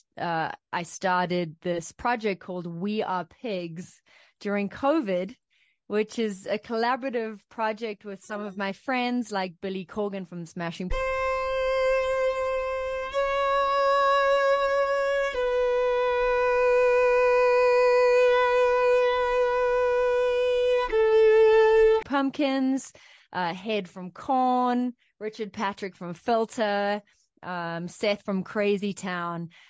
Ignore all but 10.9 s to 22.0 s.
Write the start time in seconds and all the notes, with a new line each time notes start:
10.92 C5
13.12 C#5
15.34 B4
20.90 A4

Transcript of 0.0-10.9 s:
uh, I started this project called We Are Pigs during COVID, which is a collaborative project with some of my friends like Billy Corgan from Smashing